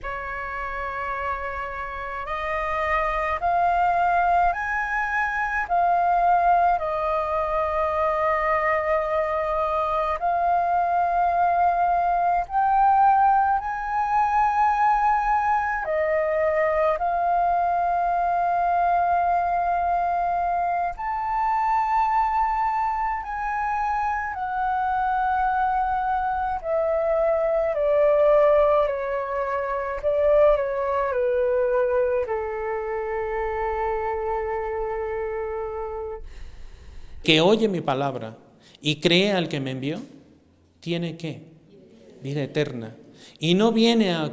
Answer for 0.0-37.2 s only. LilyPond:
\new Staff \with { instrumentName = "flute" } { \time 4/4 \tempo 4 = 53 cis''2 dis''4 f''4 | gis''4 f''4 dis''2~ | dis''4 f''2 g''4 | gis''2 dis''4 f''4~ |
f''2~ f''8 a''4.~ | a''8 gis''4 fis''2 e''8~ | e''8 d''4 cis''4 d''8 cis''8 b'8~ | b'8 a'2.~ a'8 | }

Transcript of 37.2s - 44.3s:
que oye mi palabra y cree al que me envió, tiene que vida eterna. Y no viene a